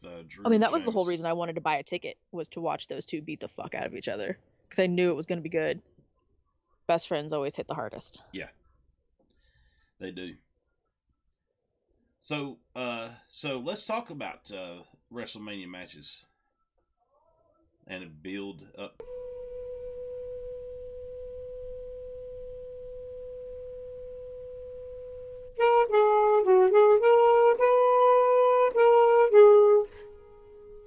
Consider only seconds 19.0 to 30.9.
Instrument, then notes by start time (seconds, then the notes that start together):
saxophone
19.00 B4
25.57 A#4
25.89 G#4
26.43 F#4
26.70 G#4
26.99 A#4
27.58 B4
28.74 A#4
29.29 G#4